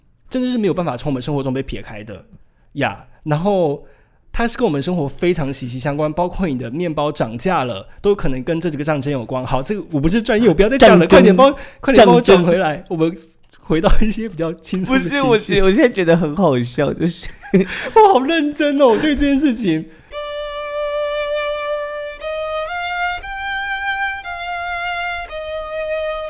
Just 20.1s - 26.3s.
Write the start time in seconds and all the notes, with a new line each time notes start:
20.12 D5
22.20 D#5
22.68 F5
23.22 G5
24.23 F5
25.29 D#5